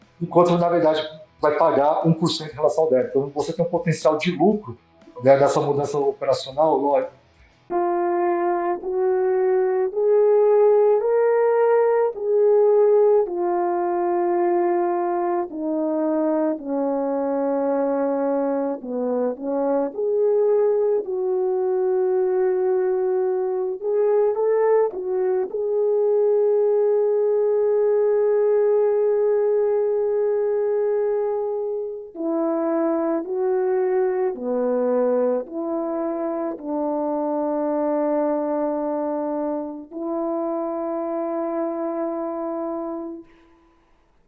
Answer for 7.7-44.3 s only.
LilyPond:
\new Staff \with { instrumentName = "horn" } { \time 4/4 \tempo 4 = 54 f'4 fis'4 gis'4 ais'4 | gis'4 f'2 dis'4 | cis'2 b8 cis'8 gis'4 | fis'2~ fis'8 gis'8 a'8 fis'8 |
gis'1~ | gis'2 e'4 fis'4 | b4 e'4 d'2~ | d'4 e'2. | }